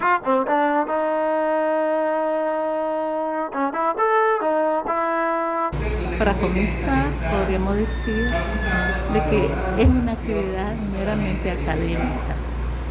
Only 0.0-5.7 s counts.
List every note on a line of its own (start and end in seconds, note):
0.00 0.20 F4
0.24 0.46 C4
0.47 0.87 D4
0.87 3.52 D#4
3.53 3.73 C#4
3.73 3.95 E4
3.98 4.40 A4
4.40 4.84 D#4
4.87 5.72 E4